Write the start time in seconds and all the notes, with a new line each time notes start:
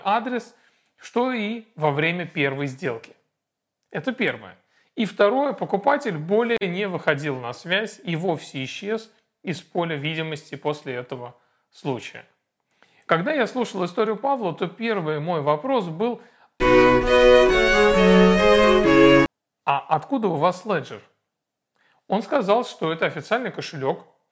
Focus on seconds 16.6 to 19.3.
16.60 B2 D#4 F#4 B4
17.01 B3 B4 D#5
17.07 F#4
17.48 A3 C#5 F#5
17.71 G#3 G#4
17.93 F#3 A4 D#5
18.35 G#3 G#4 C5
18.63 F#4
18.82 C#3 E4 G#4 C#5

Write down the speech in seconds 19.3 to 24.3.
а откуда у вас Ledger? Он сказал, что это официальный кошелек,